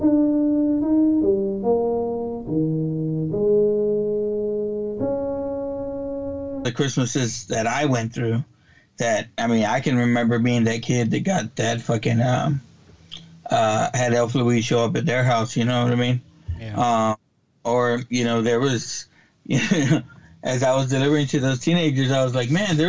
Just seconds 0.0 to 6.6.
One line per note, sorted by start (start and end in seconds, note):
0.00 0.81 D4
0.81 1.22 D#4
1.22 1.62 G3
1.62 2.46 A#3
2.47 3.30 D#3
3.31 4.98 G#3
5.00 6.65 C#4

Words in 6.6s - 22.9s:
the Christmases that I went through. That I mean, I can remember being that kid that got that fucking um, uh, had Elf Louise show up at their house. You know what I mean? Yeah. Uh, or you know, there was, as I was delivering to those teenagers, I was like, man, there